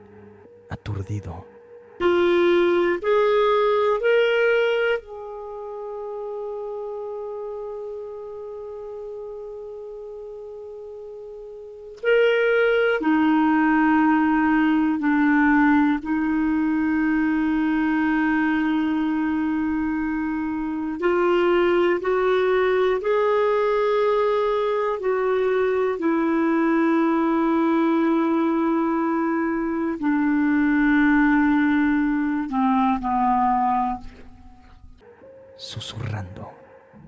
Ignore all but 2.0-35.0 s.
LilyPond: \new Staff \with { instrumentName = "clarinet" } { \time 4/4 \tempo 4 = 60 f'4 gis'4 ais'4 gis'4~ | gis'1~ | gis'2 ais'4 dis'4~ | dis'4 d'4 dis'2~ |
dis'2. f'4 | fis'4 gis'2 fis'4 | e'1 | d'2~ d'8 c'8 b4 | }